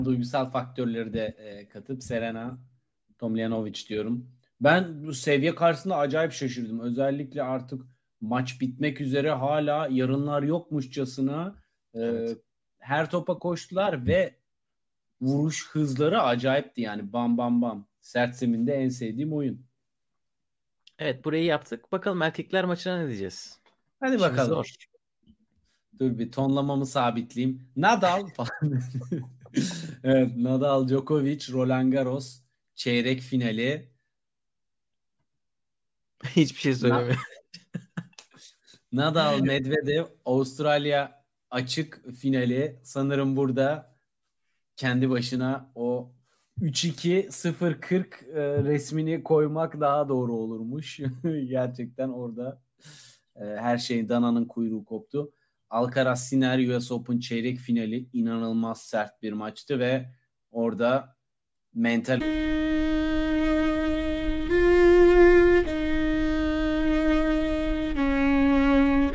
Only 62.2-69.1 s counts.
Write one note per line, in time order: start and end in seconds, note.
62.20 64.49 D#4
64.49 65.65 F4
65.65 67.95 D#4
67.95 69.10 C#4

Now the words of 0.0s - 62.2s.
duygusal faktörleri de e, katıp Serena Tomljanovic diyorum. Ben bu seviye karşısında acayip şaşırdım. Özellikle artık maç bitmek üzere hala yarınlar yokmuşçasına e, evet. her topa koştular ve vuruş hızları acayipti yani bam bam bam. Sert zeminde en sevdiğim oyun. Evet burayı yaptık. Bakalım erkekler maçına ne diyeceğiz? Hadi Şimdi bakalım. Zor. Dur bir tonlamamı sabitleyeyim. Nadal falan. evet Nadal, Djokovic, Roland Garros çeyrek finali. Hiçbir şey söyleme. Nadal, Medvedev, Avustralya açık finali. Sanırım burada kendi başına o 3-2-0-40 e, resmini koymak daha doğru olurmuş. Gerçekten orada e, her şey dananın kuyruğu koptu. Alcaraz Sinner US Open çeyrek finali inanılmaz sert bir maçtı ve orada mental